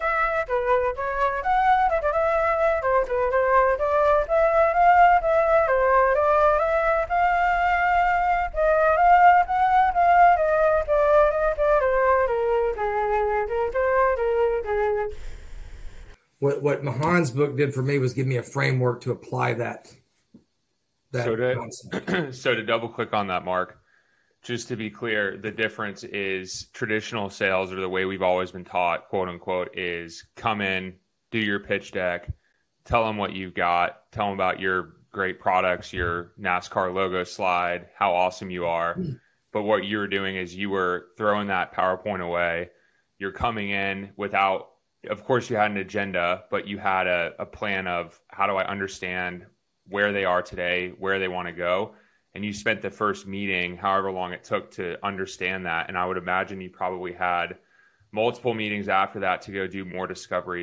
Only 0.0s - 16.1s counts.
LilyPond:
\new Staff \with { instrumentName = "flute" } { \time 4/4 \tempo 4 = 127 e''4 b'4 cis''4 fis''4 | e''16 d''16 e''4. c''8 b'8 c''4 | d''4 e''4 f''4 e''4 | c''4 d''4 e''4 f''4~ |
f''2 dis''4 f''4 | fis''4 f''4 dis''4 d''4 | dis''8 d''8 c''4 ais'4 gis'4~ | gis'8 ais'8 c''4 ais'4 gis'4 | }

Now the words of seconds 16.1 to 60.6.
what what Mahan's book did for me was give me a framework to apply that. that so to so to double click on that, Mark. Just to be clear, the difference is traditional sales, or the way we've always been taught, quote unquote, is come in, do your pitch deck, tell them what you've got, tell them about your great products, your NASCAR logo slide, how awesome you are. Mm. But what you were doing is you were throwing that PowerPoint away. You're coming in without, of course, you had an agenda, but you had a, a plan of how do I understand where they are today, where they want to go. And you spent the first meeting, however long it took to understand that. And I would imagine you probably had multiple meetings after that to go do more discovery.